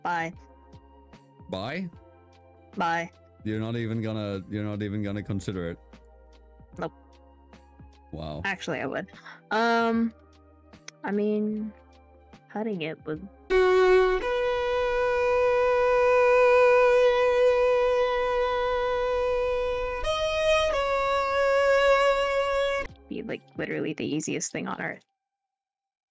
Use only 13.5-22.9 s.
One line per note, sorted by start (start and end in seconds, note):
13.50 14.19 F#4
14.22 20.03 B4
20.03 20.72 D#5
20.72 22.84 C#5